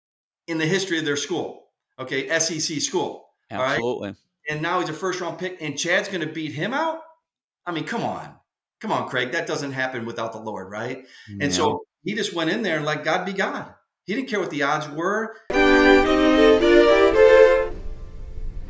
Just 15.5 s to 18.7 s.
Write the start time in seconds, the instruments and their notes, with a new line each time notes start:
15.50 cello B3, viola D4, violin G4 G5
16.02 cello C4, viola D#4, violin D#5
16.35 violin A4
16.59 cello D4, viola F4, violin A#4 D5
16.88 cello E4, viola G4
17.11 cello F4, violin A4 C5, viola A4